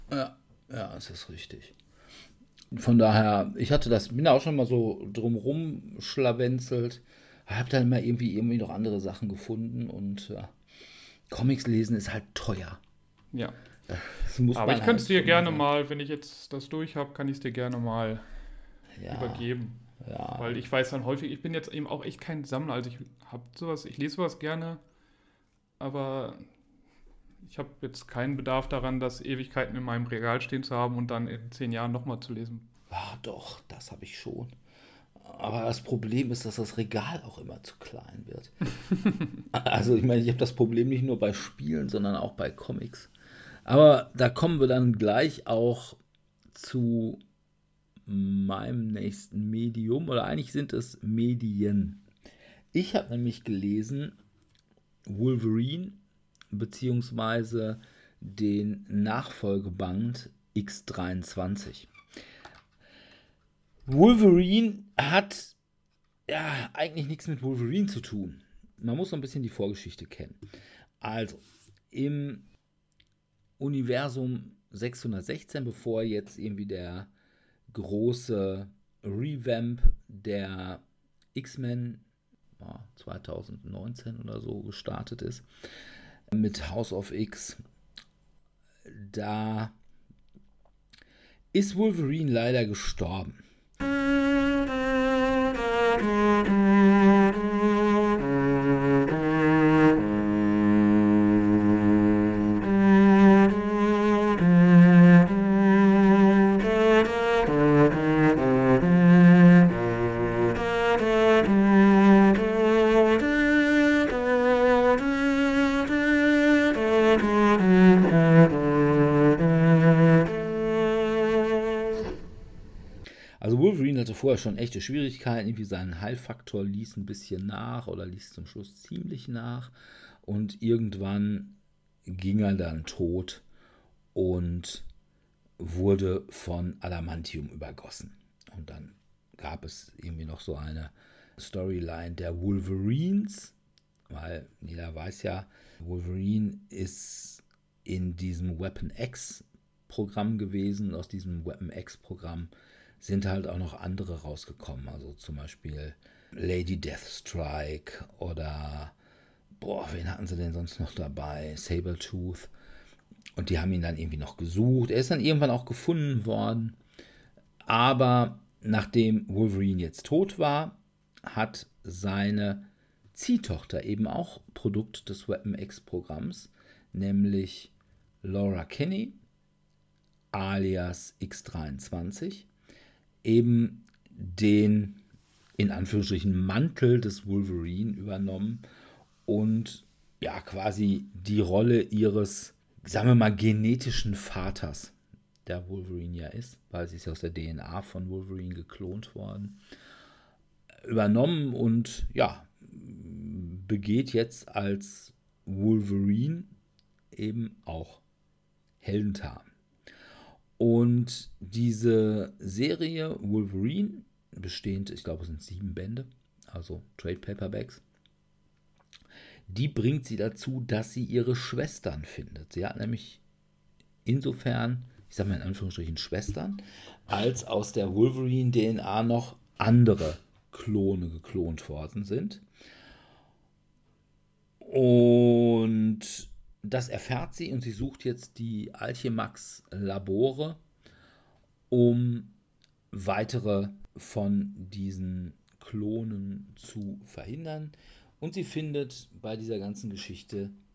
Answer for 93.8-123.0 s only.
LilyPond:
\new Staff \with { instrumentName = "cello" } { \time 4/4 \tempo 4 = 68 cis'4 c'4 ais8 gis8 g4 | gis4 cis4 dis4 gis,4~ | gis,2 g4 gis4 | f4 g4. a8 ais8 d8 |
dis8 c8 f4 ais,4 ais8 a8 | g4 a4 d'4 b4 | cis'4 d'4 a8 gis8 fis8 e8 | d4 e4 a2 | }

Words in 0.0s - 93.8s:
Ja, ja, das ist richtig. Von daher, ich hatte das, bin da auch schon mal so drumrum schlawenzelt, habe dann immer irgendwie irgendwie noch andere Sachen gefunden und ja, Comics lesen ist halt teuer. Ja. Aber ich könnte es dir gerne mal, wenn ich jetzt das durch habe, kann ich es dir gerne mal ja. übergeben. Ja. Weil ich weiß dann häufig, ich bin jetzt eben auch echt kein Sammler, also ich habe sowas, ich lese sowas gerne, aber ich habe jetzt keinen Bedarf daran, das Ewigkeiten in meinem Regal stehen zu haben und dann in zehn Jahren nochmal zu lesen. Ah, doch, das habe ich schon. Aber das Problem ist, dass das Regal auch immer zu klein wird. also ich meine, ich habe das Problem nicht nur bei Spielen, sondern auch bei Comics. Aber da kommen wir dann gleich auch zu meinem nächsten Medium, oder eigentlich sind es Medien. Ich habe nämlich gelesen Wolverine beziehungsweise den Nachfolgeband X23. Wolverine hat ja eigentlich nichts mit Wolverine zu tun. Man muss so ein bisschen die Vorgeschichte kennen. Also, im Universum 616, bevor jetzt irgendwie der große Revamp der X-Men 2019 oder so gestartet ist mit House of X. Da ist Wolverine leider gestorben.